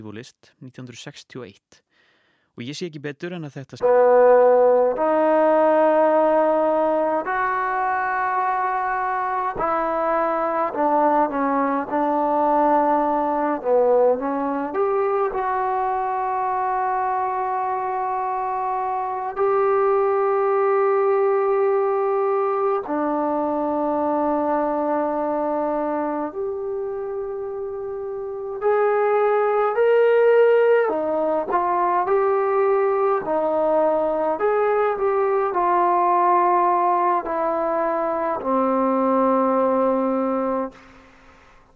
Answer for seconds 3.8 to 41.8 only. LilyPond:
\new Staff \with { instrumentName = "trombone" } { \time 4/4 \tempo 4 = 52 b4 dis'2 fis'4~ | fis'4 e'4 d'8 cis'8 d'4~ | d'8 b8 cis'8 g'8 fis'2~ | fis'4. g'2~ g'8~ |
g'8 d'2. g'8~ | g'4. gis'4 ais'4 dis'8 | f'8 g'4 dis'4 gis'8 g'8 f'8~ | f'4 e'4 c'2 | }